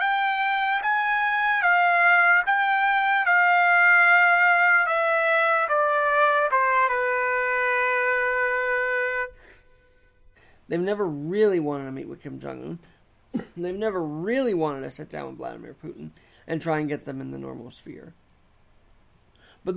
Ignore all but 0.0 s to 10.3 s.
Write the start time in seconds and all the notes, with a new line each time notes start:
0.00 G5
0.82 G#5
1.61 F5
2.46 G5
3.25 F5
4.86 E5
5.68 D5
6.51 C5
6.88 B4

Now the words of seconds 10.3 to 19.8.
They've never really wanted to meet with Kim Jong Un. They've never really wanted to sit down with Vladimir Putin and try and get them in the normal sphere. But